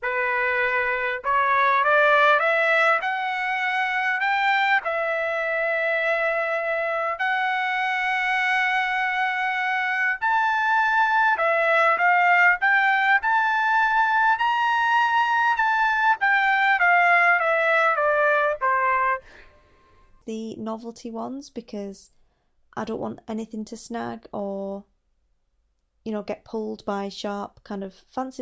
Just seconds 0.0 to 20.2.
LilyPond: \new Staff \with { instrumentName = "trumpet" } { \time 4/4 \tempo 4 = 100 b'2 cis''4 d''4 | e''4 fis''2 g''4 | e''1 | fis''1~ |
fis''4 a''2 e''4 | f''4 g''4 a''2 | ais''2 a''4 g''4 | f''4 e''4 d''4 c''4 | }